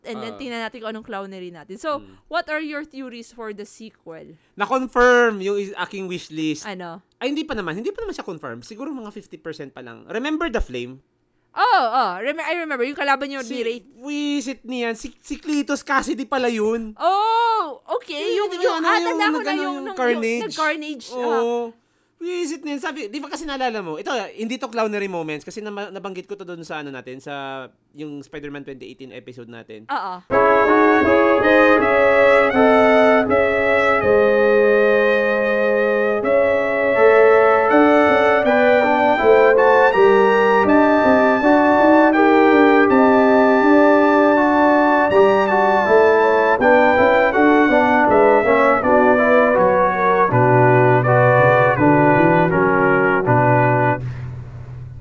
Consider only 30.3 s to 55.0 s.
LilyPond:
<<
  \new Staff \with { instrumentName = "trumpet" } { \time 4/4 \tempo 4 = 81 cis''4. dis''8 e''4 fis''4 | e''4 dis''2. | e''2 fis''4 g''4~ | g''8 a''8 ais''4 a''2 |
g''4 a''2. | ais''8 a''4. g''4 fis''4 | e''4 d''4 cis''4 b'4 | d''4 b'4 ais'4 b'4 | }
  \new Staff \with { instrumentName = "horn" } { \time 4/4 gis'4 cis''8 c''8 cis''4 dis''4 | cis''4 c''2. | cis''2 d''2 | c''4 ais'4 dis''4 d''4 |
ais'4 dis''4 d''2~ | d''4. cis''8 b'4 a'8 d''8 | b'8 cis''8 fis'8 b'4 ais'8 fis'4 | b'4 fis'2. | }
  \new Staff \with { instrumentName = "trombone" } { \time 4/4 e'8 fis'8 gis'2 a'4 | gis'1~ | gis'4 a'2 b'8 d'8 | e'8 fis'8 g'2 fis'4 |
g'2. fis'4 | g'8 fis'8 e'4 d'8 e'8 fis'8 d'8~ | d'8 cis'8 d'8 e'8 fis'4 d'4 | fis'4 d'4 cis'4 d'4 | }
  \new Staff \with { instrumentName = "tuba" } { \time 4/4 cis'8 dis'8 e'8 dis'8 cis'4 c'4 | cis'4 gis2. | cis'4 a4 d'8 cis'8 b4 | a4 g4 d'8 c'8 d'8 dis'8~ |
dis'8 d'8 c'4 d'2 | g4 a4 b8 cis'8 d'8 b8 | gis8 ais8 b4 fis4 b,4~ | b,8 cis8 d8 e8 fis4 b,4 | }
>>